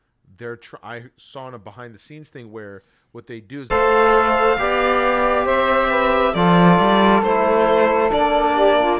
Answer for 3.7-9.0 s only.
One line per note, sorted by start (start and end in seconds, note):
3.70 4.57 A3
3.70 4.57 A4
3.70 4.58 C5
3.70 5.47 F5
4.58 5.45 B3
4.58 6.35 G4
4.58 5.44 D5
5.44 6.34 C4
5.44 5.88 C5
5.44 6.33 E5
5.89 6.33 B4
6.33 6.78 F3
6.33 7.24 F4
6.33 8.53 A4
6.33 7.22 D5
6.79 7.22 G3
7.22 8.10 A3
7.22 8.10 E4
7.22 8.10 C5
8.10 8.99 A#3
8.10 8.99 D4
8.10 8.99 D5
8.53 8.75 G4
8.78 8.99 F4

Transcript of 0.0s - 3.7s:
they're try- I saw in a behind the scenes thing where what they do is